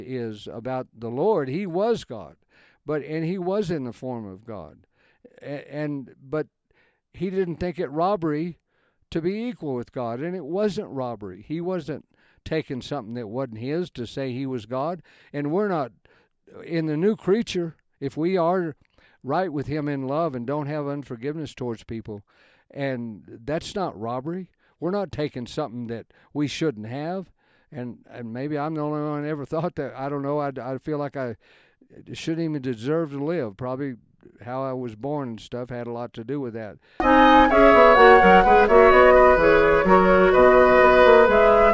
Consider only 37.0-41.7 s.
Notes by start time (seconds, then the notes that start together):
37.00 C4 D#4 D#5 G#5
37.49 C#4 G#4 C#5 E5
37.73 B3
37.94 A#3 F#4 F#5
38.19 F#3 A#4
38.44 G#3 G#4 B4
38.67 A#3 F#4 C#5 E5
38.90 B3 D#5
39.14 B4
39.36 E3 G#4 C#5
39.84 F#3 F#4 A#4
40.32 B2 B4 D#5
40.81 B3
41.04 A#3
41.25 G#3 G#4 E5